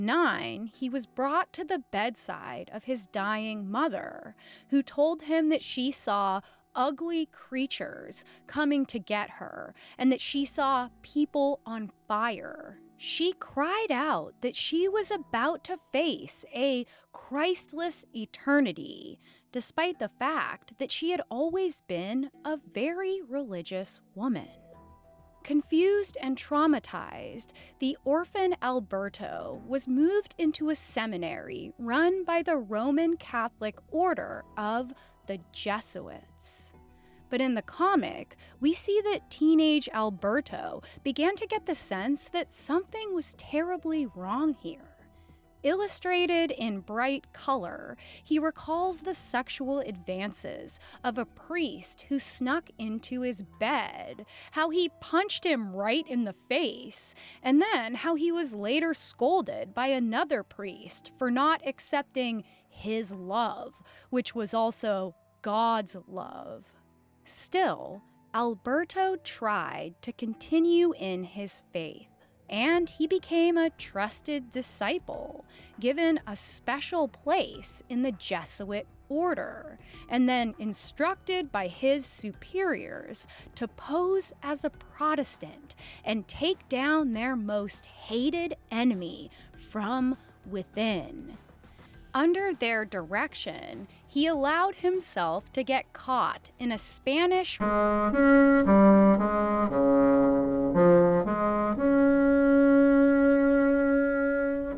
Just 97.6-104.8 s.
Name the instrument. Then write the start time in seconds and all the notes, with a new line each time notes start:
bassoon
97.60 G#3
98.12 C#4
98.65 G3
99.18 G#3
99.69 C#3
100.73 F3
101.25 G#3
101.76 C#4